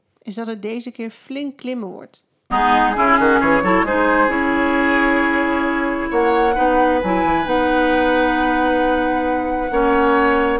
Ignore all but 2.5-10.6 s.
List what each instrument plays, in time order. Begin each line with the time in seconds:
2.50 bassoon G#3, clarinet B3, oboe D#4, flute G#4
2.95 bassoon C#3, clarinet C#4, oboe E4
3.19 bassoon D#3, oboe F#4
3.40 bassoon E3, oboe G#4, flute C#5
3.62 bassoon F#3, clarinet E4, oboe A4
3.83 bassoon G#3, clarinet D#4, oboe G#4, flute C5
4.28 bassoon C#4, clarinet E4, flute C#5
6.10 bassoon A#3, oboe C#5, flute F#5
6.54 bassoon B3, clarinet D#4, oboe B4
7.02 bassoon F#3, clarinet E4, flute G#5
7.23 bassoon E3
7.44 bassoon B3, clarinet D#4, flute F#5
9.70 bassoon A#3, clarinet C#4, oboe C#5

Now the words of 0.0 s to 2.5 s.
is dat het deze keer flink klimmen wordt.